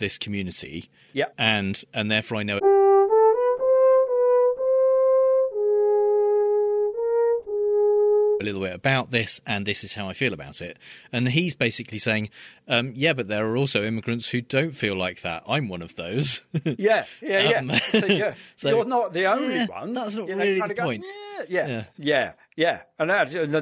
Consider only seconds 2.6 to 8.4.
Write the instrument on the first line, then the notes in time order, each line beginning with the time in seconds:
horn
2.61 G4
3.08 A4
3.33 B4
3.59 C5
4.07 B4
4.57 C5
5.51 G#4
6.93 A#4
7.46 G#4